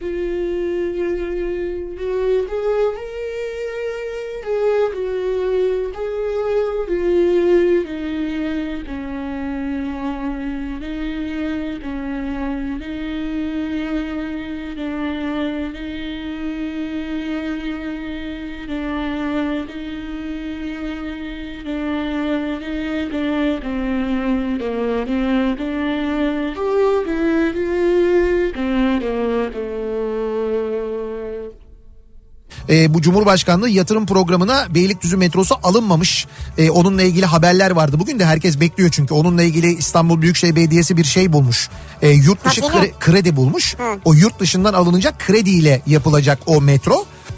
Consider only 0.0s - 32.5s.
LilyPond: \new Staff \with { instrumentName = "viola" } { \time 4/4 \tempo 4 = 61 f'2 fis'8 gis'8 ais'4~ | ais'8 gis'8 fis'4 gis'4 f'4 | dis'4 cis'2 dis'4 | cis'4 dis'2 d'4 |
dis'2. d'4 | dis'2 d'4 dis'8 d'8 | c'4 ais8 c'8 d'4 g'8 e'8 | f'4 c'8 ais8 a2 | }